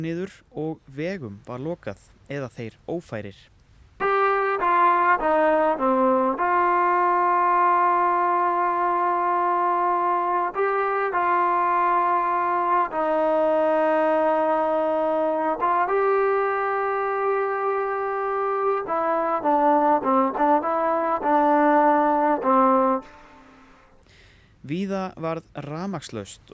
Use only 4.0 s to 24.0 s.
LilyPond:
\new Staff \with { instrumentName = "trombone" } { \time 4/4 \tempo 4 = 101 g'4 f'4 dis'4 c'4 | f'1~ | f'2. g'4 | f'2. dis'4~ |
dis'2.~ dis'8 f'8 | g'1~ | g'4 e'4 d'4 c'8 d'8 | e'4 d'2 c'4 | }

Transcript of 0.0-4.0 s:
niður og vegum var lokað eða þeir ófærir.